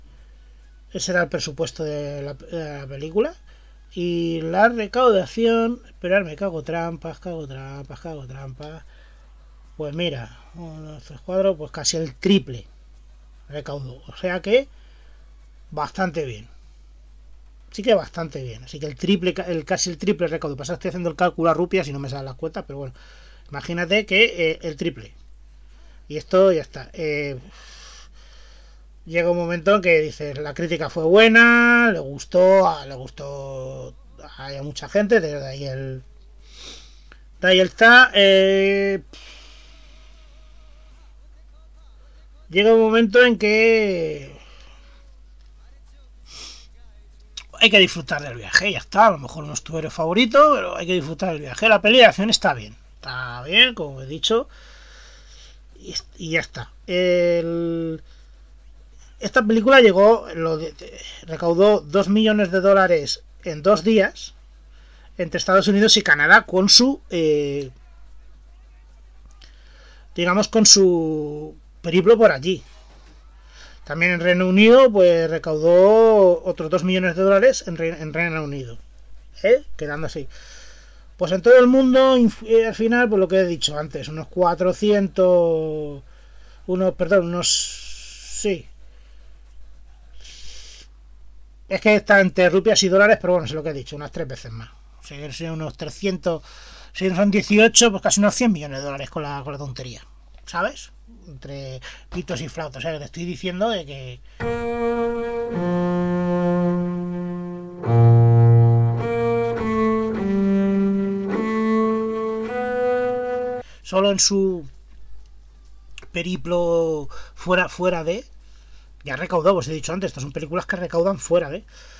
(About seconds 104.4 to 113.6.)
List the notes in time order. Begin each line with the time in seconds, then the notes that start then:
104.40 A#3
105.54 F3
107.85 A#2
109.00 A#3
109.58 A3
110.17 G3
111.34 A3
112.46 B3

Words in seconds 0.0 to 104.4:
Ese era el presupuesto de la película. Y la recaudación, esperar, me cago trampas, cago trampas, cago trampas. Pues mira, un cuadro, pues casi el triple recaudó. O sea que bastante bien. Sí que bastante bien. Así que el triple, el casi el triple recaudo. Pasa, estoy haciendo el cálculo a rupias y no me salen las cuentas, pero bueno. Imagínate que eh, el triple. Y esto ya está. Eh, llega un momento en que dices, la crítica fue buena, le gustó, le gustó a mucha gente, de ahí el... De ahí está. Eh, llega un momento en que hay que disfrutar del viaje, ya está, a lo mejor no es tu héroe favorito, pero hay que disfrutar del viaje. La peli de acción está bien, está bien, como he dicho, y, ya está. Esta película llegó, recaudó 2 millones de dólares en dos días entre Estados Unidos y Canadá con su, eh, digamos, con su periplo por allí. También en Reino Unido, pues recaudó otros 2 millones de dólares en, Reino Unido. ¿eh? Quedando así. Pues en todo el mundo, eh, al final, pues lo que he dicho antes, unos 400. Unos, perdón, unos. Sí. Es que está entre rupias y dólares, pero bueno, es lo que he dicho, unas tres veces más. O sea, si unos 300. Si son 18, pues casi unos 100 millones de dólares con la, con la tontería. ¿Sabes? entre pitos y flautas. O sea, te estoy diciendo de que